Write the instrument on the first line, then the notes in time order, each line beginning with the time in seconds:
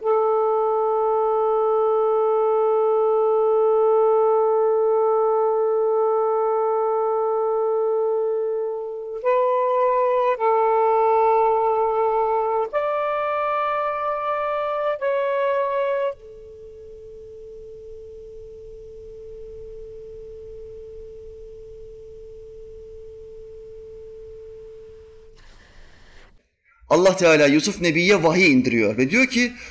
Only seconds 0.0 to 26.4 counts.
saxophone
0.00 A4
9.22 B4
10.36 A4
12.71 D5
14.98 C#5
16.14 A4